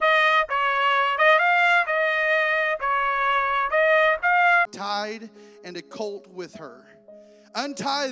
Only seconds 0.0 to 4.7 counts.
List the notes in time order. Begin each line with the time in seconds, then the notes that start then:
0.01 D#5
0.49 C#5
1.18 D#5
1.38 F5
1.86 D#5
2.80 C#5
3.70 D#5
4.22 F5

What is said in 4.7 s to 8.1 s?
tied and a colt with her. Untie